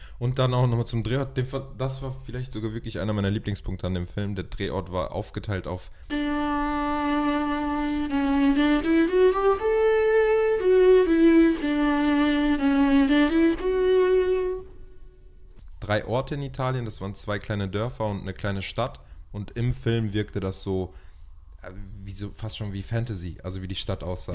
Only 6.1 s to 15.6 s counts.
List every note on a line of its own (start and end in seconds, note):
6.10 8.10 D4
8.10 8.56 C#4
8.56 8.81 D4
8.83 9.08 E4
9.08 9.32 F#4
9.32 9.57 G4
9.60 10.60 A4
10.60 11.06 F#4
11.06 11.56 E4
11.61 12.58 D4
12.58 13.08 C#4
13.08 13.30 D4
13.30 13.55 E4
13.59 14.59 F#4